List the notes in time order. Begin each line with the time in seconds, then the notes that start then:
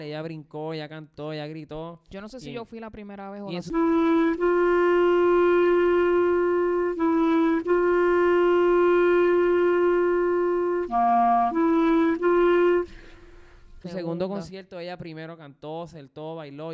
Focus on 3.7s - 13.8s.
3.70 E4
4.37 F4
6.95 E4
7.65 F4
10.88 A#3
11.51 E4
12.19 F4